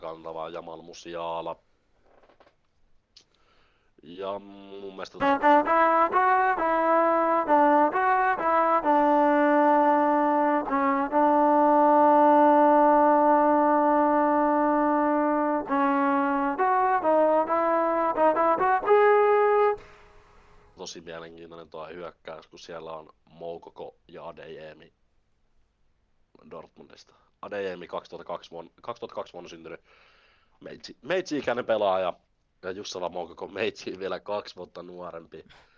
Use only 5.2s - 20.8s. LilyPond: \new Staff \with { instrumentName = "trombone" } { \time 4/4 \tempo 4 = 132 cis'8 d'8 e'4 fis'4 e'4~ | e'4 d'4 fis'4 e'4 | d'1 | cis'4 d'2.~ |
d'1~ | d'2. cis'4~ | cis'4 fis'4 dis'4 e'4~ | e'8 dis'8 e'8 fis'8 gis'2 | }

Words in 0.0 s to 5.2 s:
kantavaa Jamal Musiala. Ja mun mielestä